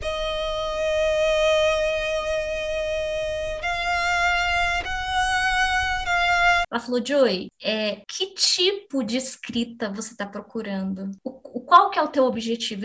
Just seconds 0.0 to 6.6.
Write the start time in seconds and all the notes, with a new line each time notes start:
0.02 D#5
3.62 F5
4.85 F#5
6.05 F5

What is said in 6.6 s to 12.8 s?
Ela falou, Joy, é, que tipo de escrita você está procurando? O, qual que é o teu objetivo?